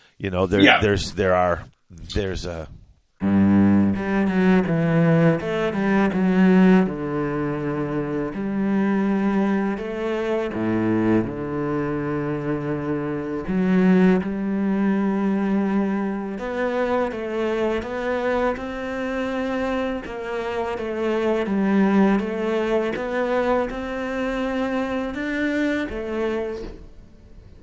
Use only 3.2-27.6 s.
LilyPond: \new Staff \with { instrumentName = "cello" } { \time 4/4 \tempo 4 = 82 g,4 g8 fis8 e4 a8 g8 | fis4 d2 g4~ | g4 a4 a,4 d4~ | d2 fis4 g4~ |
g2 b4 a4 | b4 c'2 ais4 | a4 g4 a4 b4 | c'2 d'4 a4 | }